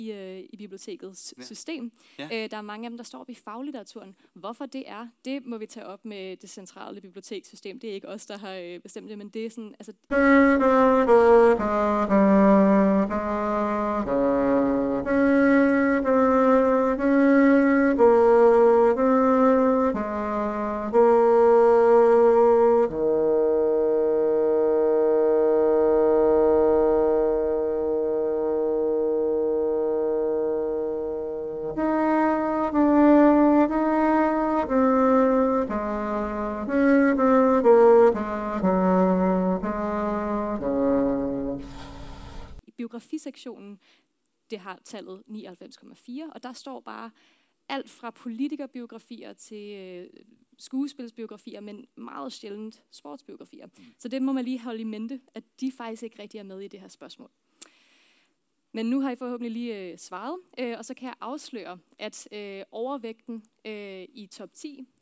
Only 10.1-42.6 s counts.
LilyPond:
\new Staff \with { instrumentName = "bassoon" } { \time 4/4 \tempo 4 = 61 cis'8 c'8 ais8 gis8 g4 gis4 | cis4 cis'4 c'4 cis'4 | ais4 c'4 gis4 ais4~ | ais4 dis2.~ |
dis1~ | dis2 dis'4 d'4 | dis'4 c'4 gis4 cis'8 c'8 | ais8 gis8 fis4 gis4 cis4 | }